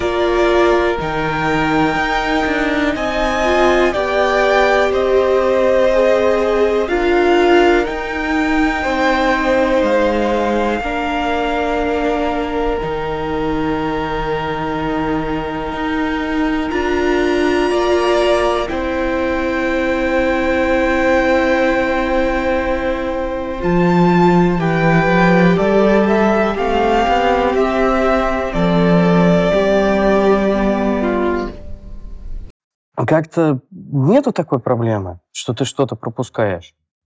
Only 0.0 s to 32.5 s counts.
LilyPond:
<<
  \new Staff \with { instrumentName = "violin" } { \time 4/4 \tempo 4 = 61 d''4 g''2 gis''4 | g''4 dis''2 f''4 | g''2 f''2~ | f''4 g''2.~ |
g''4 ais''2 g''4~ | g''1 | a''4 g''4 d''8 e''8 f''4 | e''4 d''2. | }
  \new Staff \with { instrumentName = "violin" } { \time 4/4 ais'2. dis''4 | d''4 c''2 ais'4~ | ais'4 c''2 ais'4~ | ais'1~ |
ais'2 d''4 c''4~ | c''1~ | c''4 b'4 a'4 g'4~ | g'4 a'4 g'4. f'8 | }
  \new Staff \with { instrumentName = "viola" } { \time 4/4 f'4 dis'2~ dis'8 f'8 | g'2 gis'4 f'4 | dis'2. d'4~ | d'4 dis'2.~ |
dis'4 f'2 e'4~ | e'1 | f'4 g'2 c'4~ | c'2. b4 | }
  \new Staff \with { instrumentName = "cello" } { \time 4/4 ais4 dis4 dis'8 d'8 c'4 | b4 c'2 d'4 | dis'4 c'4 gis4 ais4~ | ais4 dis2. |
dis'4 d'4 ais4 c'4~ | c'1 | f4 e8 f8 g4 a8 b8 | c'4 f4 g2 | }
>>